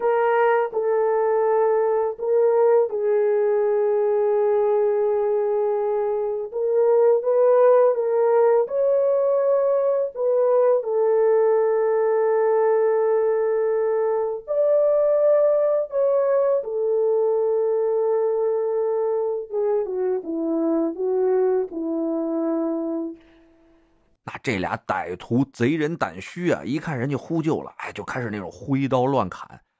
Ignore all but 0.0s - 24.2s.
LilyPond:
\new Staff \with { instrumentName = "horn" } { \time 4/4 \tempo 4 = 83 ais'4 a'2 ais'4 | gis'1~ | gis'4 ais'4 b'4 ais'4 | cis''2 b'4 a'4~ |
a'1 | d''2 cis''4 a'4~ | a'2. gis'8 fis'8 | e'4 fis'4 e'2 | }